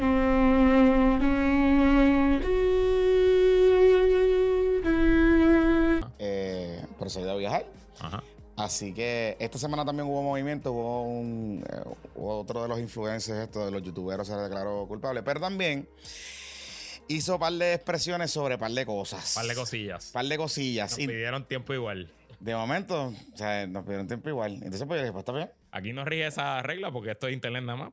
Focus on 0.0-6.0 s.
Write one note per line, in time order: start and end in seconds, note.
0.00 1.20 C4
1.20 2.40 C#4
2.42 4.82 F#4
4.83 6.02 E4